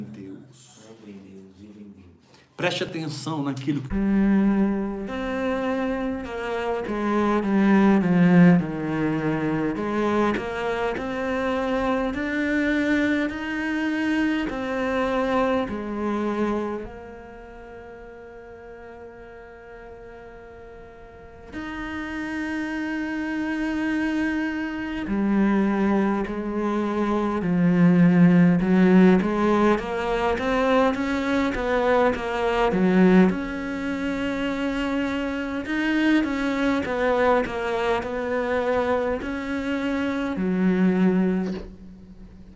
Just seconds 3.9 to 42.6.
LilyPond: \new Staff \with { instrumentName = "cello" } { \time 4/4 \tempo 4 = 51 g4 c'4 ais8 gis8 g8 f8 | dis4 gis8 ais8 c'4 d'4 | dis'4 c'4 gis4 ais4~ | ais2. dis'4~ |
dis'2 g4 gis4 | f4 fis8 gis8 ais8 c'8 cis'8 b8 | ais8 fis8 cis'2 dis'8 cis'8 | b8 ais8 b4 cis'4 fis4 | }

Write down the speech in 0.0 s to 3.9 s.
Deus. Preste atenção naquilo que